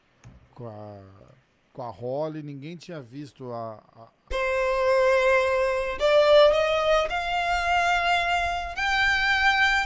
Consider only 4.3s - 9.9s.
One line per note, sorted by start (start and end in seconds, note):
4.31 5.98 C5
5.99 6.52 D5
6.52 7.08 D#5
7.09 8.75 F5
8.75 9.86 G5